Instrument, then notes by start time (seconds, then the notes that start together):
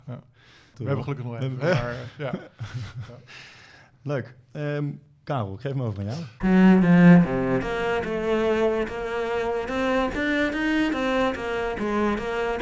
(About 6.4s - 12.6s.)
cello
6.42 F#3
6.82 F3
7.24 C3
7.61 A#3
8.04 A3
8.87 A#3
9.68 C4
10.14 D4
10.52 D#4
10.93 C4
11.35 A#3
11.79 G#3
12.17 A#3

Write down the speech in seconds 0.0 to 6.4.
ja. We hebben gelukkig nog even, maar ja. Leuk. Um, Karel, ik geef me over aan jou.